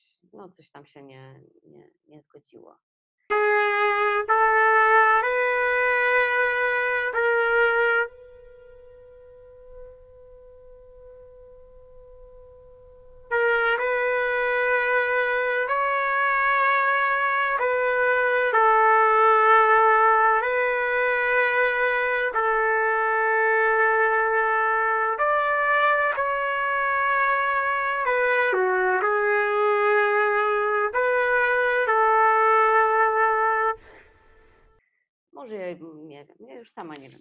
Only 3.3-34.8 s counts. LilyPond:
\new Staff \with { instrumentName = "trumpet" } { \time 4/4 \tempo 4 = 63 gis'4 a'4 b'2 | ais'4 b'2.~ | b'2~ b'8 ais'8 b'4~ | b'4 cis''2 b'4 |
a'2 b'2 | a'2. d''4 | cis''2 b'8 fis'8 gis'4~ | gis'4 b'4 a'2 | }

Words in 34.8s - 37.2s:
Może ja nie wiem, ja już sama nie wiem.